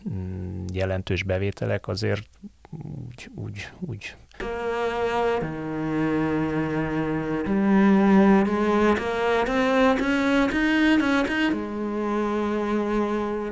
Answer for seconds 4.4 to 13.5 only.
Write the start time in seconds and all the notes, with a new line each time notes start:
4.40 A#3
5.41 D#3
7.45 G3
8.45 G#3
8.98 A#3
9.47 C4
9.99 C#4
10.51 D#4
11.00 C#4
11.27 D#4
11.51 G#3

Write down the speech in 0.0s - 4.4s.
mm, jelentős bevételek azért úgy, úgy, úgy